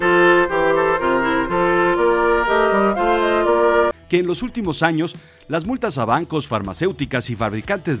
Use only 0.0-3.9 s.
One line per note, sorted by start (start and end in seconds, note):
0.00 0.48 F3
0.00 0.48 F4
0.00 0.48 A4
0.00 1.95 C5
0.48 0.98 E3
0.48 0.97 G4
0.48 0.73 G4
0.75 0.99 A4
0.99 1.48 C3
0.99 1.22 F4
0.99 1.48 A#4
1.22 1.46 E4
1.47 1.96 F3
1.47 2.45 F4
1.47 1.97 A4
1.96 2.45 A#3
1.96 2.95 A#4
1.96 2.45 D5
2.45 2.71 A3
2.45 2.94 G4
2.45 2.93 D#5
2.71 2.95 G3
2.93 3.45 A3
2.93 3.91 F4
2.93 3.44 C5
2.93 3.18 F5
3.20 3.45 D#5
3.44 3.91 A#3
3.44 3.91 A#4
3.44 3.91 D5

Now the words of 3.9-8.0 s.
que en los últimos años las multas a bancos, farmacéuticas y fabricantes